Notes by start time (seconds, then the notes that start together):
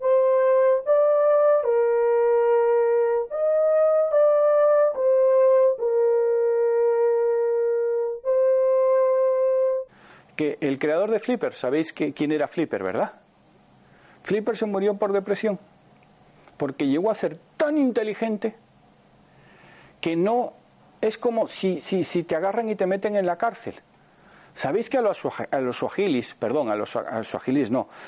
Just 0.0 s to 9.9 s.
0.00 C5
0.86 D5
1.63 A#4
3.30 D#5
4.12 D5
4.95 C5
5.78 A#4
8.23 C5